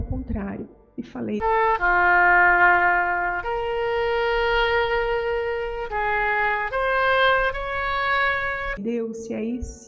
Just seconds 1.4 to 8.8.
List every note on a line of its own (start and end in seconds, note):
1.40 1.78 A4
1.78 3.43 F4
3.43 5.89 A#4
5.90 6.71 G#4
6.71 7.53 C5
7.53 8.76 C#5